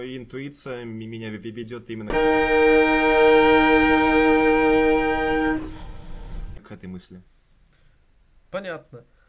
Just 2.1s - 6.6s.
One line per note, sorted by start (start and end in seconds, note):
2.10 5.55 D#3
2.10 5.56 D#4
2.10 5.57 A#4
2.10 5.58 G5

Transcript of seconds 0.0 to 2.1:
интуиция меня ведет именно